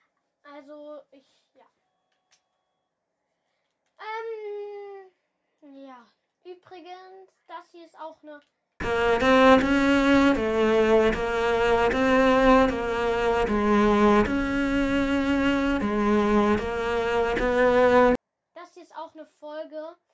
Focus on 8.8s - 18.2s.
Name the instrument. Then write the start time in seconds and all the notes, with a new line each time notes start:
cello
8.82 A#3
9.21 C4
9.61 C#4
10.35 A3
11.13 A#3
11.92 C4
12.69 A#3
13.47 G#3
14.26 C#4
15.81 G#3
16.58 A#3
17.39 B3